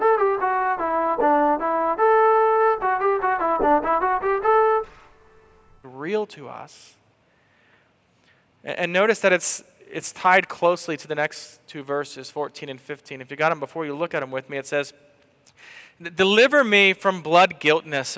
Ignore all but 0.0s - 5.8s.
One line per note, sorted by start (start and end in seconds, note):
0.00 0.18 A4
0.18 0.38 G4
0.40 0.78 F#4
0.78 1.18 E4
1.20 1.59 D4
1.59 1.97 E4
1.97 2.77 A4
2.81 3.00 F#4
3.00 3.20 G4
3.22 3.39 F#4
3.39 3.59 E4
3.62 3.82 D4
3.83 4.01 E4
4.01 4.21 F#4
4.21 4.41 G4
4.43 4.82 A4